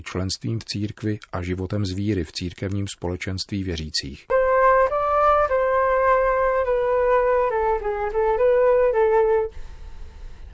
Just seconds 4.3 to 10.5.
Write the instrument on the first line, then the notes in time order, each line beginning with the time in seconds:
flute
4.30 C5
4.90 D5
5.49 C5
6.64 B4
7.50 A4
7.81 G#4
8.13 A4
8.37 B4
8.92 A4